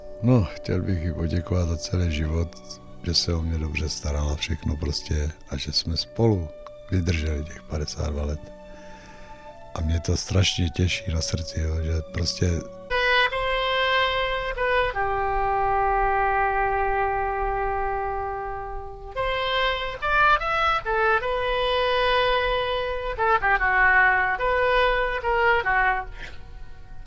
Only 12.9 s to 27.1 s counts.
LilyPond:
\new Staff \with { instrumentName = "oboe" } { \time 4/4 \tempo 4 = 146 b'4 c''2. | b'4 g'2.~ | g'1~ | g'2.~ g'16 c''8.~ |
c''4~ c''16 d''4 e''4 a'8.~ | a'16 b'2.~ b'8.~ | b'4 a'8 g'8 fis'2 | b'2 ais'4 fis'4 | }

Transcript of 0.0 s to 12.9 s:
No, chtěl bych jí poděkovat za celý život, že se o mě dobře starala všechno prostě a že jsme spolu vydrželi těch 52 let. A mě to strašně těší na srdci, jo, že prostě